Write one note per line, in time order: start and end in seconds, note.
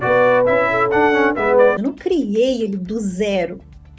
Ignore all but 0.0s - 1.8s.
0.00 0.48 B3
0.00 0.45 F#4
0.00 0.69 B4
0.00 0.44 D5
0.46 0.92 C#4
0.46 0.90 E4
0.46 0.90 E5
0.70 1.35 A4
0.91 1.12 D4
0.91 1.36 D4
0.91 1.35 F#5
1.12 1.35 C#4
1.35 1.77 G#3
1.35 1.77 B3
1.35 1.77 B4
1.35 1.57 E5
1.58 1.77 D5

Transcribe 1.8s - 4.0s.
Eu não criei ele do zero.